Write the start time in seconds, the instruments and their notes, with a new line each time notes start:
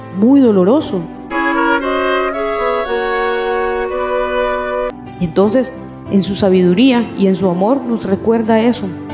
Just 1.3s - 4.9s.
1.30 bassoon C#4, clarinet E4, oboe G#4, flute C#5
1.55 oboe A#4
1.79 clarinet F#4, oboe C5, flute D#5
2.33 clarinet G#4, oboe C#5, flute E5
2.57 bassoon B3
2.84 bassoon A#3, clarinet F#4, flute F#5
3.89 bassoon B3, oboe B4, flute D5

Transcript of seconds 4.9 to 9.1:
Entonces, en su sabiduría y en su amor nos recuerda eso,